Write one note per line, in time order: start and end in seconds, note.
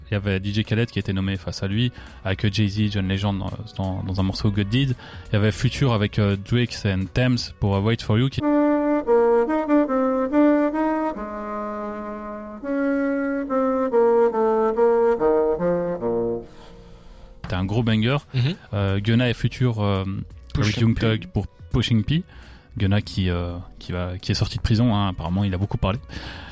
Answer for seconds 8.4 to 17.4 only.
8.40 9.03 D4
9.06 9.46 A#3
9.46 9.67 D#4
9.67 9.87 D4
9.87 10.29 C4
10.30 10.72 D4
10.72 11.14 D#4
11.15 12.61 G#3
12.61 13.46 C#4
13.48 13.90 C4
13.90 14.31 A#3
14.31 14.73 A3
14.75 15.17 A#3
15.18 15.58 D#3
15.58 15.98 F3
15.98 16.41 A#2